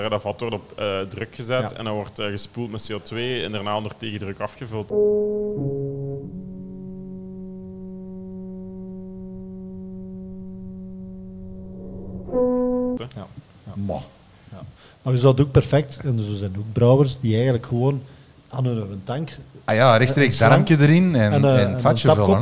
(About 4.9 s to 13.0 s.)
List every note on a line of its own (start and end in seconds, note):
4.90 5.56 G#3
5.56 6.22 C#3
6.22 12.31 F#3
12.31 12.97 B3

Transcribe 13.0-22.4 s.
Hè. Ja. maar. Maar je zou het ook perfect, en er zijn ook brouwers die eigenlijk gewoon aan hun, hun tank Ah ja, rechtstreeks Een darmpje erin en, en, eh, een vatje vullen.